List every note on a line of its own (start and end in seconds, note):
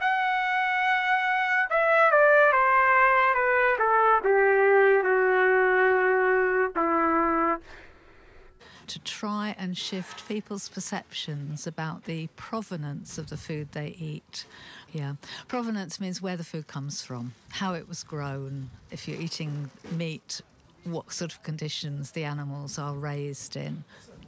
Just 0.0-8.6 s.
0.00 1.69 F#5
1.70 2.11 E5
2.11 2.52 D5
2.52 3.34 C5
3.34 3.76 B4
3.78 4.21 A4
4.23 5.03 G4
5.03 6.72 F#4
6.76 7.60 E4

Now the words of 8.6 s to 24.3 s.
to try and shift people's perceptions about the provenance of the food they eat. Yeah, provenance means where the food comes from, how it was grown. If you're eating meat, what sort of conditions the animals are raised in.